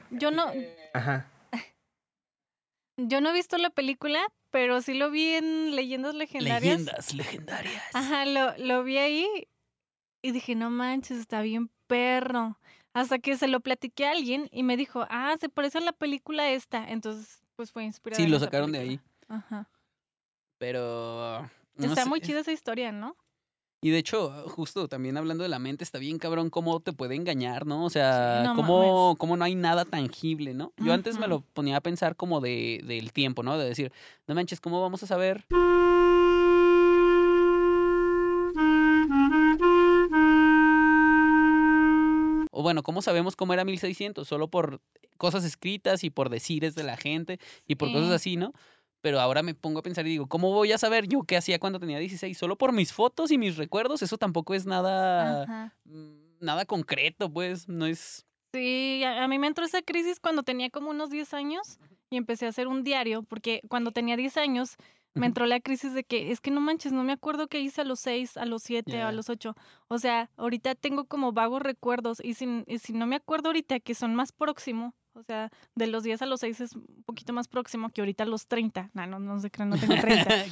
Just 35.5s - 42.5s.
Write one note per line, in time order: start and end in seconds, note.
35.51 38.55 F4
38.55 39.05 D#4
39.07 39.28 C#4
39.28 39.54 D#4
39.59 40.08 F4
40.08 42.47 D#4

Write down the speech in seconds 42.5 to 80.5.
O bueno, ¿cómo sabemos cómo era 1600? Solo por cosas escritas y por decires de la gente y por Sí. cosas así, ¿no? Pero ahora me pongo a pensar y digo, ¿cómo voy a saber yo qué hacía cuando tenía 16? Solo por mis fotos y mis recuerdos, eso tampoco es nada, Ajá. mm, nada concreto, pues, no es... Sí, a, mí me entró esa crisis cuando tenía como unos 10 años y empecé a hacer un diario, porque cuando tenía 10 años me entró la crisis de que es que no manches, no me acuerdo qué hice a los 6, a los 7 o Ya. a los 8. O sea, ahorita tengo como vagos recuerdos y si, y si no me acuerdo ahorita que son más próximo, o sea, de los 10 a los 6 es un poquito más próximo que ahorita a los 30. No, no, no se crean, no tengo 30.